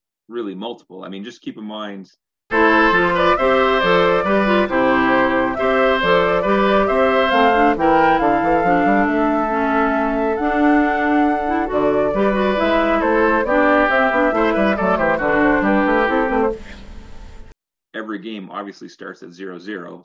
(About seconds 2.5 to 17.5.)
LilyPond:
<<
  \new Staff \with { instrumentName = "flute" } { \time 4/4 \tempo 4 = 137 c''4. d''8 e''4 d''4~ | d''4 c''2 e''4 | d''2 e''4 f''4 | g''4 f''2 e''4~ |
e''2 fis''2~ | fis''4 d''2 e''4 | c''4 d''4 e''2 | d''8 c''8 b'8 c''8 b'4 a'8 b'16 c''16 | }
  \new Staff \with { instrumentName = "oboe" } { \time 4/4 a'4. b'8 c''2 | b'4 g'2 c''4~ | c''4 b'4 c''2 | ais'4 a'2.~ |
a'1~ | a'2 b'2 | a'4 g'2 c''8 b'8 | a'8 g'8 fis'4 g'2 | }
  \new Staff \with { instrumentName = "clarinet" } { \time 4/4 e'4 f'4 g'4 a'4 | g'8 f'8 e'2 g'4 | a'4 g'2 c'8 d'8 | e'2 d'2 |
cis'2 d'2~ | d'8 e'8 fis'4 g'8 fis'8 e'4~ | e'4 d'4 c'8 d'8 e'4 | a4 d'2 e'8 c'8 | }
  \new Staff \with { instrumentName = "bassoon" } { \time 4/4 a4 f4 c'4 f4 | g4 c2 c'4 | f4 g4 c'4 a4 | e4 d8 e8 f8 g8 a4~ |
a2 d'2~ | d'4 d4 g4 gis4 | a4 b4 c'8 b8 a8 g8 | fis8 e8 d4 g8 a8 c'8 a8 | }
>>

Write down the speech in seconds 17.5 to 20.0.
every game obviously starts at zero zero.